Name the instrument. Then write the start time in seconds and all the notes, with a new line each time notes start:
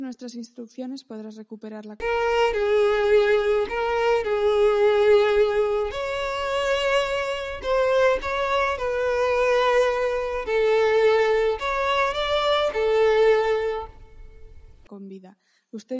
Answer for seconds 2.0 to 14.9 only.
violin
2.00 A#4
2.53 G#4
3.69 A#4
4.23 G#4
5.91 C#5
7.62 C5
8.21 C#5
8.77 B4
10.45 A4
11.59 C#5
12.13 D5
12.73 A4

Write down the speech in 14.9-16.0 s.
con vida. Usted